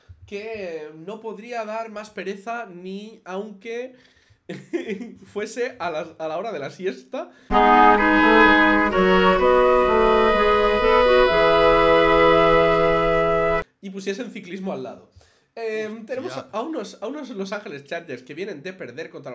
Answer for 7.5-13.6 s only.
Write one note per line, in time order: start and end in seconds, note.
7.50 8.21 G#3
7.50 7.96 B3
7.50 7.98 D#4
7.50 7.96 G#4
7.96 8.89 D#4
7.96 8.91 G#4
7.96 8.91 B4
8.21 8.44 A3
8.44 8.92 G#3
8.89 10.30 F#4
8.89 9.38 A#4
8.89 9.39 C#5
8.96 9.38 F#3
9.38 9.85 B3
9.38 13.62 B4
9.38 11.26 D#5
9.87 10.33 A3
10.33 10.79 G#3
10.33 10.80 G#4
10.79 11.26 B3
10.79 11.04 A4
11.05 11.28 F#4
11.26 13.62 E3
11.26 13.62 G#4
11.26 13.62 E5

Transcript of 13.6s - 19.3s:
y pusiesen ciclismo al lado. Eh, tenemos a, a unos, a unos Los Ángeles Chargers que vienen de perder contra